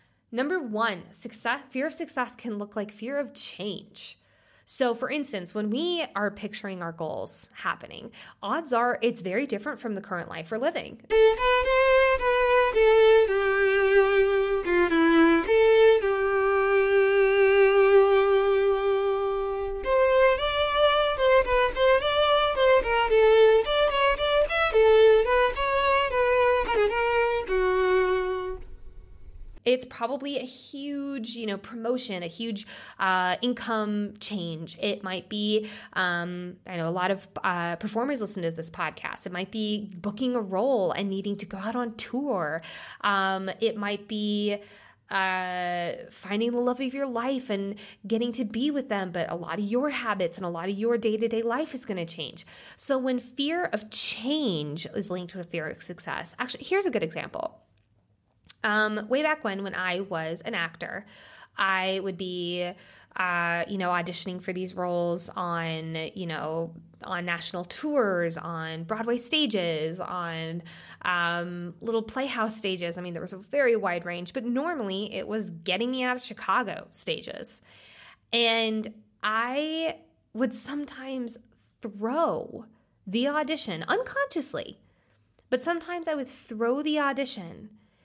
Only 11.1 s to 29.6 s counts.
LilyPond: \new Staff \with { instrumentName = "violin" } { \time 4/4 \tempo 4 = 110 a'8 b'8 c''4 b'4 a'4 | g'2~ g'8 f'8 e'4 | a'4 g'2.~ | g'1 |
c''4 d''4. c''8 b'8 c''8 | d''4 c''8 ais'8 a'4 d''8 cis''8 | d''8 e''8 a'4 b'8 cis''4 b'8~ | b'8 ais'16 gis'16 ais'4 fis'2 | }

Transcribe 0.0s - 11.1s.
Number one, success, fear of success can look like fear of change. So, for instance, when we are picturing our goals happening, odds are it's very different from the current life we're living.